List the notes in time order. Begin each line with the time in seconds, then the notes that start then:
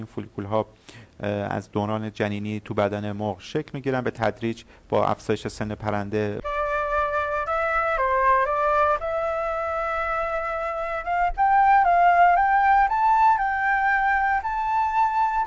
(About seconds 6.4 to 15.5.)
6.43 D5
7.46 E5
7.97 C5
8.45 D5
9.00 E5
11.04 F5
11.36 G5
11.84 F5
12.36 G5
12.89 A5
13.38 G5
14.42 A5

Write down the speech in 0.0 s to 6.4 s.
فولیکول ها از دوران جنینی تو بدن مرغ شکل می‌گیرن به تدریج با افزایش سن پرنده